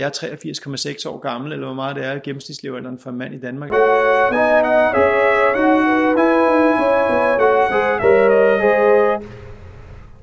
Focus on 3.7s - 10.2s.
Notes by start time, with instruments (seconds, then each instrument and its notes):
3.70 tuba A3, trombone F#4, horn C#5, trumpet F#5
4.29 tuba B3, trombone D#4, horn D#5, trumpet G#5
4.63 trumpet F#5
4.90 tuba C#4, trombone G#4, horn C#5, trumpet E5
5.54 tuba D#4, trombone F#4, trumpet F#5
5.86 horn B4
6.15 tuba E4, trombone E4, trumpet G#5
6.46 tuba D#4
6.77 tuba C#4, horn C#5
7.09 tuba B3
7.37 tuba A3, trombone F#4, trumpet F#5
7.69 tuba G#3, trombone G#4, horn C5
7.98 tuba G3, trombone A#4, horn C#5, trumpet E5
8.29 trumpet D#5
8.59 tuba G#3, trombone G#4, horn C5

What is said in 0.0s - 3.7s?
jeg 83,6 år gammel, eller hvor meget det er gennemsnitslevealderen for en mand i Danmark